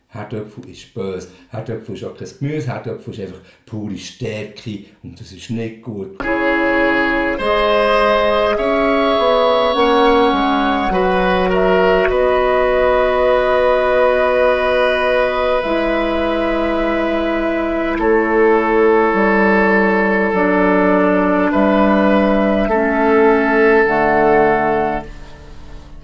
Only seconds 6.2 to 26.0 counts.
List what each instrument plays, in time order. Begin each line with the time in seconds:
6.20 bassoon C#3, clarinet E4, oboe G#4, flute C#5
7.37 bassoon G#3, clarinet G#4, oboe C5, flute D#5
8.56 bassoon C#4, oboe C#5, flute E5
9.18 bassoon B3
9.73 bassoon A#3, clarinet C#4, flute F#5
10.32 bassoon G#3
10.89 bassoon F#3, clarinet F#4, oboe B4
11.49 oboe A#4, flute E5
12.09 bassoon B3, oboe B4, flute D#5
15.61 bassoon G#3, clarinet E4, flute E5
17.98 bassoon A3, oboe A4, flute C#5
19.13 bassoon G3
20.32 bassoon F#3, clarinet D4, flute D5
21.51 bassoon G3, oboe B4, flute E5
22.67 bassoon A3, clarinet C#4, oboe A4
23.84 bassoon D3, clarinet A3, flute F#5